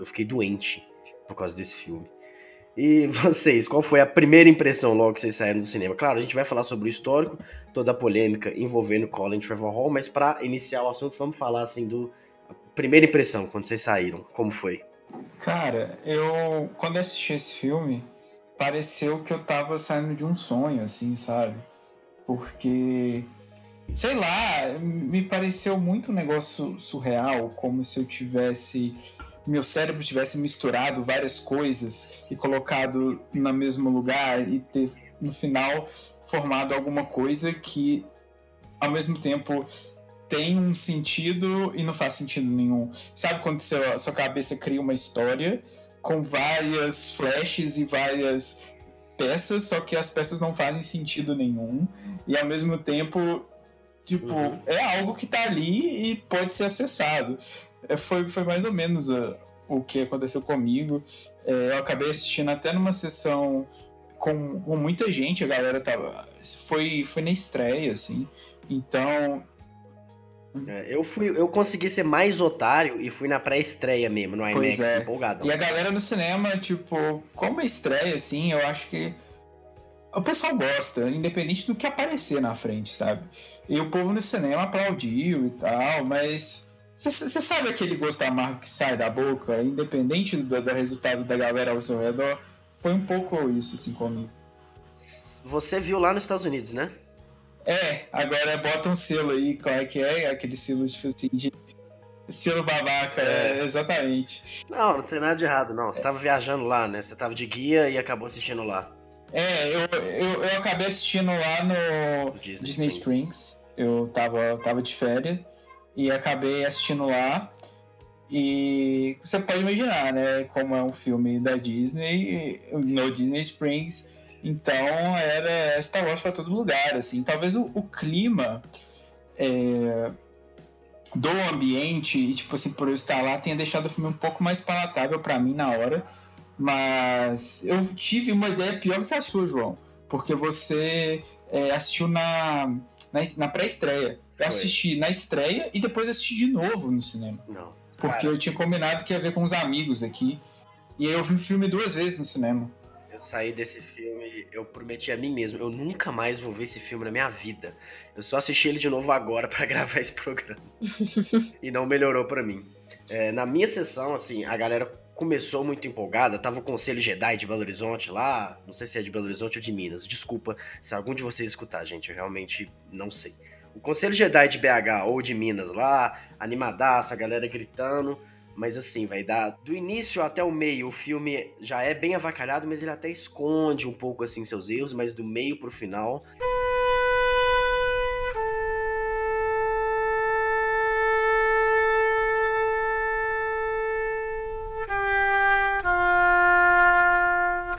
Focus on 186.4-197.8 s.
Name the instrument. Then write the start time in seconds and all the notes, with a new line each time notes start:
oboe
186.40 B4
188.34 A4
194.88 G4
195.83 F4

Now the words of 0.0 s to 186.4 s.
Eu fiquei doente por causa desse filme. E vocês, qual foi a primeira impressão logo que vocês saíram do cinema? Claro, a gente vai falar sobre o histórico, toda a polêmica envolvendo Colin Trevor Hall, mas para iniciar o assunto, vamos falar assim do primeira impressão quando vocês saíram, como foi? Cara, eu quando assisti esse filme, pareceu que eu tava saindo de um sonho, assim, sabe? Porque sei lá, me pareceu muito um negócio surreal, como se eu tivesse meu cérebro tivesse misturado várias coisas e colocado no mesmo lugar e ter no final formado alguma coisa que ao mesmo tempo tem um sentido e não faz sentido nenhum. Sabe quando seu, sua cabeça cria uma história com várias flashes e várias peças, só que as peças não fazem sentido nenhum e ao mesmo tempo tipo uhum. é algo que está ali e pode ser acessado. É, foi, foi mais ou menos a, o que aconteceu comigo. É, eu acabei assistindo até numa sessão com, com, muita gente, a galera tava. Foi, foi na estreia, assim. Então. É, eu fui, eu consegui ser mais otário e fui na pré-estreia mesmo, no IMAX, é. empolgadão. E a galera no cinema, tipo, como é estreia, assim, eu acho que o pessoal gosta, independente do que aparecer na frente, sabe? E o povo no cinema aplaudiu e tal, mas você sabe aquele gosto amargo que sai da boca, independente do, do, resultado da galera ao seu redor? Foi um pouco isso, assim, comigo. Você viu lá nos Estados Unidos, né? É, agora bota um selo aí, qual é que é? Aquele selo tipo assim, de selo babaca, é. é. exatamente. Não, não tem nada de errado, não. Você é. tava viajando lá, né? Você tava de guia e acabou assistindo lá. É, eu, eu, eu acabei assistindo lá no Disney, Disney Springs. Springs. Eu tava, tava de férias e acabei assistindo lá. E você pode imaginar, né? Como é um filme da Disney, no Disney Springs, Então era Star Wars para todo lugar, assim. Talvez o, o clima é, do ambiente e tipo assim por eu estar lá tenha deixado o filme um pouco mais palatável para mim na hora. Mas eu tive uma ideia pior que a sua, João, porque você é, assistiu na, na, na pré-estreia. Eu assisti na estreia e depois assisti de novo no cinema. Não. Porque Cara. eu tinha combinado que ia ver com os amigos aqui. E aí eu vi o filme duas vezes no cinema. Eu saí desse filme, eu prometi a mim mesmo, eu nunca mais vou ver esse filme na minha vida. Eu só assisti ele de novo agora para gravar esse programa. e não melhorou para mim. É, na minha sessão, assim, a galera começou muito empolgada, tava o Conselho Jedi de Belo Horizonte lá, não sei se é de Belo Horizonte ou de Minas, desculpa se algum de vocês escutar, gente, eu realmente não sei. O Conselho Jedi de BH ou de Minas lá, animadaço, a galera gritando, mas assim, vai dar do início até o meio, o filme já é bem avacalhado, mas ele até esconde um pouco assim seus erros, mas do meio pro final,